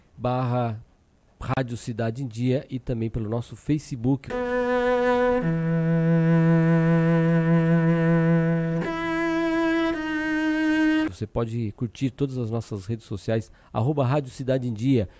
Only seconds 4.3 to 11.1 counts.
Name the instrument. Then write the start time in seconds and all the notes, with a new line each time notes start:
cello
4.30 B3
5.41 E3
8.84 E4
9.93 D#4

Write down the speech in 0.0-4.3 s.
barra Rádio Cidade em Dia e também pelo nosso Facebook.